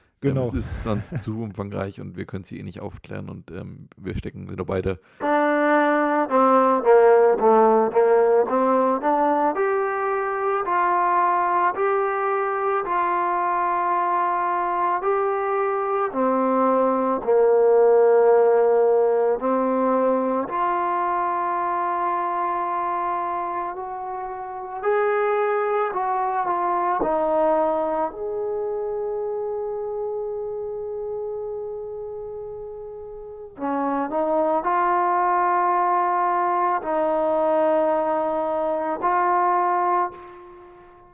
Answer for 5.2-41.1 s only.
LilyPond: \new Staff \with { instrumentName = "trombone" } { \time 4/4 \tempo 4 = 55 d'4 c'8 ais8 a8 ais8 c'8 d'8 | g'4 f'4 g'4 f'4~ | f'4 g'4 c'4 ais4~ | ais4 c'4 f'2~ |
f'4 fis'4 gis'4 fis'8 f'8 | dis'4 gis'2.~ | gis'2 cis'8 dis'8 f'4~ | f'4 dis'2 f'4 | }